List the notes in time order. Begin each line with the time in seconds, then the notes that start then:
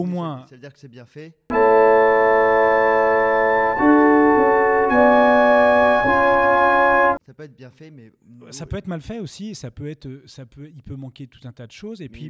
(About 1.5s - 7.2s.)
1.50 A3 E4 C#5 A5
3.78 D4 F#4 A4
4.36 C#4
4.88 B3 D5 G#5
6.02 C#4 F4 C#5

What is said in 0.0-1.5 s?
au moins. Ça veut dire que c'est bien fait